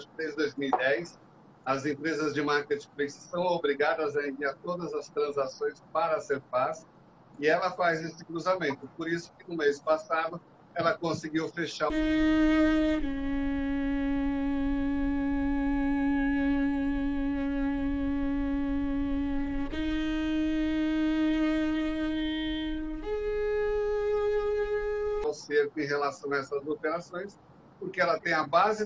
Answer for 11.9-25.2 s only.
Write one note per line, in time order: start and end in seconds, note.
11.90 13.01 D#4
13.01 19.68 C#4
19.71 23.02 D#4
23.02 25.24 G#4